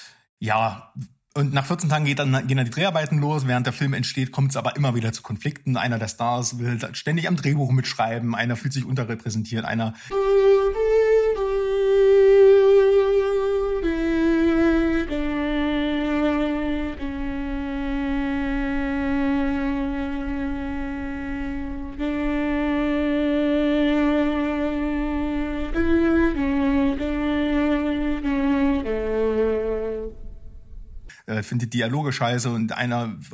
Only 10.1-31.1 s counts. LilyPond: \new Staff \with { instrumentName = "viola" } { \time 4/4 \tempo 4 = 96 g'4 a'4 g'2~ | g'2 e'2 | d'2. cis'4~ | cis'1~ |
cis'2. d'4~ | d'1~ | d'4 e'4 cis'4 d'4~ | d'4 cis'4 a2 | }